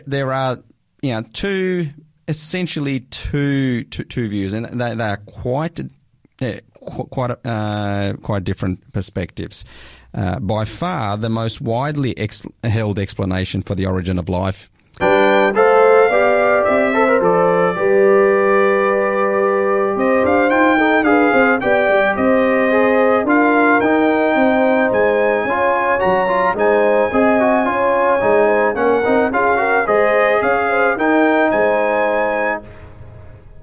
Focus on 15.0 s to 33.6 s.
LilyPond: <<
  \new Staff \with { instrumentName = "trumpet" } { \time 4/4 \tempo 4 = 109 g''4 f''2 e''4 | d''1~ | d''4 dis''8 f''8 g''4 f''4 | g''4 dis''2 f''4 |
g''2 gis''2 | ais''4 gis''2.~ | gis''4 fis''4 f''4 dis''4 | f''4 g''4 gis''2 | }
  \new Staff \with { instrumentName = "horn" } { \time 4/4 b'4 c''4 d''4. c''8~ | c''4 b'2.~ | b'4 c''4. a'8 b'8 c''8 | d''4 c''2 ais'4~ |
ais'4 c''2 cis''4~ | cis''4 c''4 dis''4 cis''4~ | cis''8 c''8 ais'4 gis'8 ais'8 c''4 | cis''8 c''8 ais'4 c''2 | }
  \new Staff \with { instrumentName = "trombone" } { \time 4/4 d'4 a'4 g'4. a'16 ais'16 | a'4 g'2.~ | g'2 f'8 dis'8 gis'4 | g'2 gis'4 f'4 |
dis'2. f'4 | fis'8 f'8 dis'4 gis'8 fis'8 f'4 | dis'4 cis'8 dis'8 f'8 fis'8 gis'4~ | gis'4 dis'2. | }
  \new Staff \with { instrumentName = "tuba" } { \time 4/4 g4 a4 b4 c'4 | f4 g2.~ | g4 c'8 d'8 dis'4 d'8 c'8 | b8 g8 c'2 d'4 |
dis'4 c'4 gis4 cis'4 | fis4 gis4 c'4 cis'4 | gis4 ais8 c'8 cis'4 gis4 | cis'4 dis'4 gis2 | }
>>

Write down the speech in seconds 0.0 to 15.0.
there are you know two essentially two two, two views and they, they are quite yeah, quite uh, quite different perspectives. Uh, by far, the most widely ex- held explanation for the origin of life